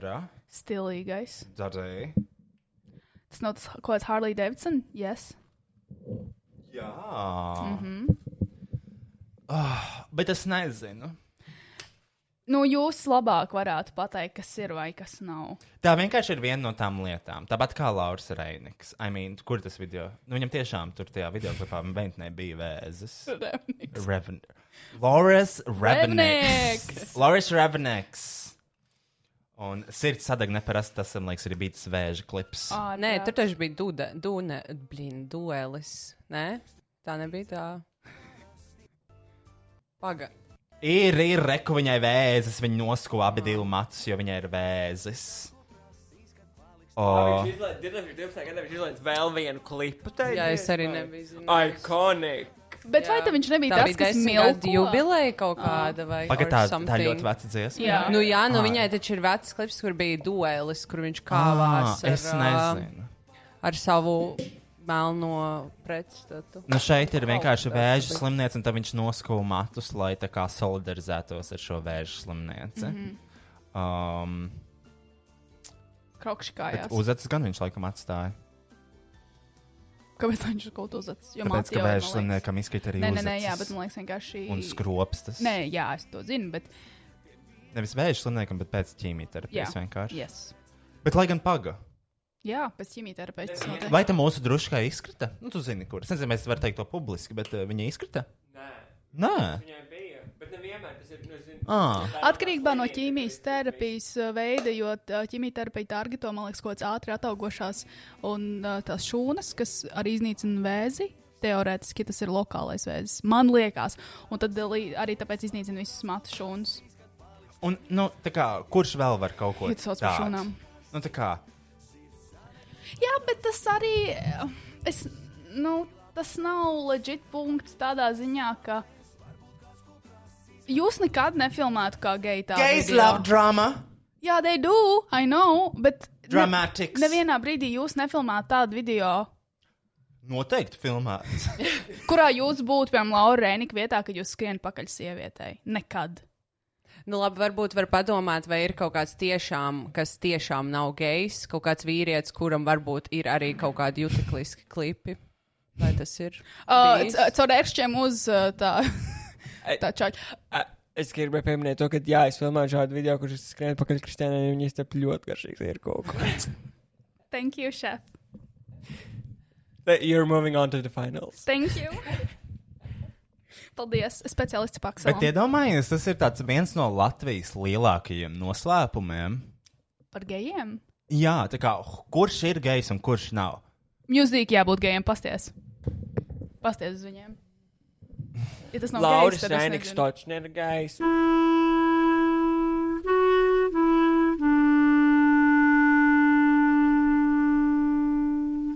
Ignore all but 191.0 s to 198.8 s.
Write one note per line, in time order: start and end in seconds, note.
191.00 193.00 E4
193.04 193.70 F#4
193.70 194.36 E4
194.36 198.75 D4